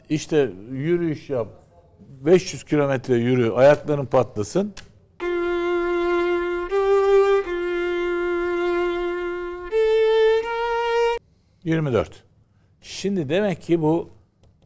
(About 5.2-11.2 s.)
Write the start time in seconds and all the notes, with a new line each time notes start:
5.20 F4
6.69 G4
7.45 F4
9.70 A4
10.43 A#4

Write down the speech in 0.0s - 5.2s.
İşte yürüyüş yap. 500 kilometre yürü, ayakların patlasın.